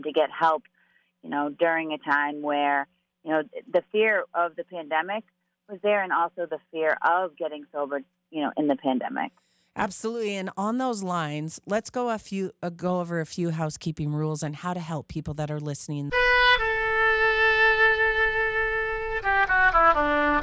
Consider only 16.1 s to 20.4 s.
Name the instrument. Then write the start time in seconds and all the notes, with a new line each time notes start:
oboe
16.12 B4
16.58 A4
19.22 G4
19.48 F#4
19.72 E4
19.94 D4